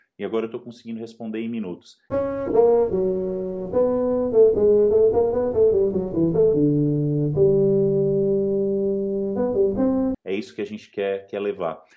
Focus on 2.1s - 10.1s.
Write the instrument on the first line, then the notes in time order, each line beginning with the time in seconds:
tuba
2.10 C#4
2.53 A#3
2.90 F#3
3.73 B3
4.32 A3
4.55 G#3
4.90 A3
5.13 A#3
5.33 B3
5.53 A3
5.72 G3
5.93 F#3
6.13 E3
6.33 A3
6.53 D3
7.35 G3
9.35 B3
9.54 G3
9.76 C4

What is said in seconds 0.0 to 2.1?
E agora eu estou conseguindo responder em minutos.